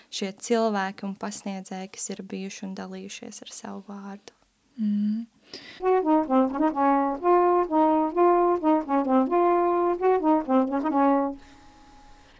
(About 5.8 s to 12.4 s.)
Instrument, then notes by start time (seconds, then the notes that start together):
saxophone
5.80 F#4
6.02 D#4
6.27 C4
6.51 C#4
6.59 D#4
6.71 C#4
7.20 F4
7.67 D#4
8.12 F4
8.59 D#4
8.85 C#4
9.05 C4
9.27 F4
9.97 F#4
10.20 D#4
10.45 C4
10.68 C#4
10.83 D#4
10.90 C#4